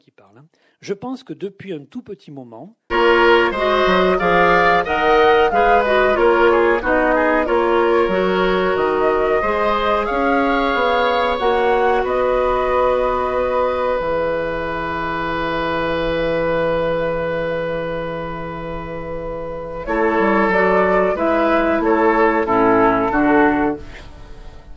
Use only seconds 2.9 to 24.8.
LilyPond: <<
  \new Staff \with { instrumentName = "flute" } { \time 4/4 \tempo 4 = 92 cis''4 dis''4 f''4 fis''4 | f''8 dis''8 cis''4 dis''4 cis''4~ | cis''4 dis''2 f''4~ | f''4 fis''4 dis''2~ |
dis''4 e''2.~ | e''1~ | e''2 cis''4 d''4 | e''4 cis''4 a'2 | }
  \new Staff \with { instrumentName = "oboe" } { \time 4/4 ais'4 c''4 d''4 dis''4 | b'4 ais'8 gis'8 fis'8 gis'8 ais'4~ | ais'2 c''4 cis''4~ | cis''2 b'2~ |
b'1~ | b'1~ | b'2 a'2 | b'4 a'4 e'4 fis'4 | }
  \new Staff \with { instrumentName = "clarinet" } { \time 4/4 f'4 fis'4 gis'4 ais'4 | gis'8 fis'8 f'4 dis'4 f'4 | fis'2 gis'2~ | gis'4 fis'2.~ |
fis'4 gis'2.~ | gis'1~ | gis'2 e'4 fis'4 | e'2 cis'4 d'4 | }
  \new Staff \with { instrumentName = "bassoon" } { \time 4/4 ais4 gis8 fis8 f4 dis4 | gis4 ais4 b4 ais4 | fis4 dis4 gis4 cis'4 | b4 ais4 b2~ |
b4 e2.~ | e1~ | e2 a8 g8 fis4 | gis4 a4 a,4 d4 | }
>>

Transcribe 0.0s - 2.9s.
qui parle, hein, je pense que depuis un tout petit moment,